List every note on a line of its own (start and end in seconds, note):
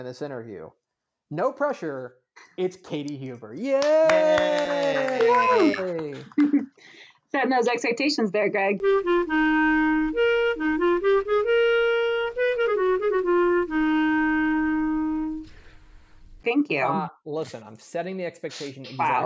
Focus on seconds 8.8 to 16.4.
8.80 9.02 G4
9.03 9.25 F4
9.26 10.13 D#4
10.13 10.56 A#4
10.56 10.78 D#4
10.78 11.00 F4
11.00 11.22 G4
11.25 11.44 G#4
11.44 12.32 A#4
12.36 12.57 B4
12.57 12.67 A#4
12.67 12.76 G#4
12.76 12.98 F#4
12.99 13.10 G#4
13.10 13.21 F#4
13.23 13.67 F4
13.67 15.43 D#4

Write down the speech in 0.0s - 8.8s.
in this interview. No pressure. It's Katie Huber. Yay! Setting those expectations there, Greg.